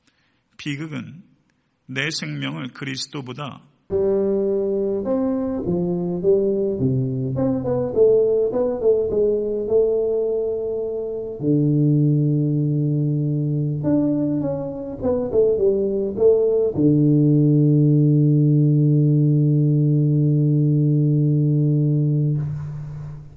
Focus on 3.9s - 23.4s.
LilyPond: \new Staff \with { instrumentName = "tuba" } { \time 4/4 \tempo 4 = 104 g2 c'4 f4 | g4 c4 c'8 b8 a4 | b8 a8 gis4 a2~ | a4 d2.~ |
d4~ d16 d'4 cis'4 b8 a16~ | a16 g4 a4 d4.~ d16~ | d1~ | d1 | }